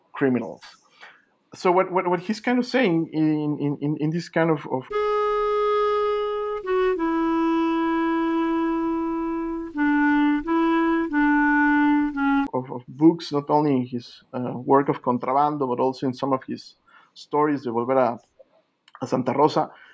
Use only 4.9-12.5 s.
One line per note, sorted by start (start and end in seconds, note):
4.90 6.63 G#4
6.63 6.95 F#4
6.95 9.71 E4
9.74 10.43 D4
10.43 11.08 E4
11.08 12.12 D4
12.12 12.46 C#4